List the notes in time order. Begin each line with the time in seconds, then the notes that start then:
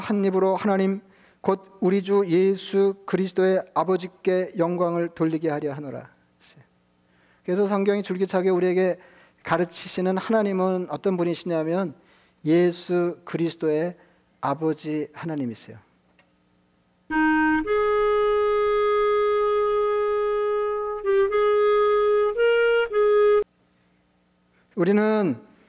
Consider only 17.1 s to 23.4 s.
17.10 D#4
17.64 G#4
21.04 G4
21.29 G#4
22.35 A#4
22.90 G#4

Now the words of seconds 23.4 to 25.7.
우리는